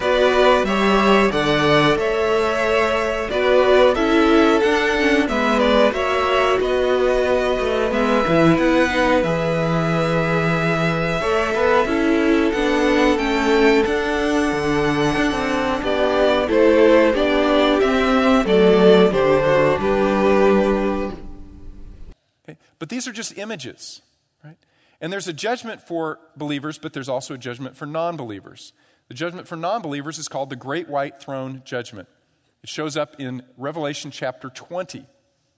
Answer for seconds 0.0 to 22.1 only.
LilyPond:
<<
  \new Staff \with { instrumentName = "violin" } { \time 4/4 \tempo 4 = 91 d''4 e''4 fis''4 e''4~ | e''4 d''4 e''4 fis''4 | e''8 d''8 e''4 dis''2 | e''4 fis''4 e''2~ |
e''2. fis''4 | g''4 fis''2. | d''4 c''4 d''4 e''4 | d''4 c''4 b'2 | }
  \new Staff \with { instrumentName = "violin" } { \time 4/4 b'4 cis''4 d''4 cis''4~ | cis''4 b'4 a'2 | b'4 cis''4 b'2~ | b'1~ |
b'4 cis''8 b'8 a'2~ | a'1 | g'4 a'4 g'2 | a'4 g'8 fis'8 g'2 | }
  \new Staff \with { instrumentName = "viola" } { \time 4/4 fis'4 g'4 a'2~ | a'4 fis'4 e'4 d'8 cis'8 | b4 fis'2. | b8 e'4 dis'8 gis'2~ |
gis'4 a'4 e'4 d'4 | cis'4 d'2.~ | d'4 e'4 d'4 c'4 | a4 d'2. | }
  \new Staff \with { instrumentName = "cello" } { \time 4/4 b4 g4 d4 a4~ | a4 b4 cis'4 d'4 | gis4 ais4 b4. a8 | gis8 e8 b4 e2~ |
e4 a8 b8 cis'4 b4 | a4 d'4 d4 d'16 c'8. | b4 a4 b4 c'4 | fis4 d4 g2 | }
>>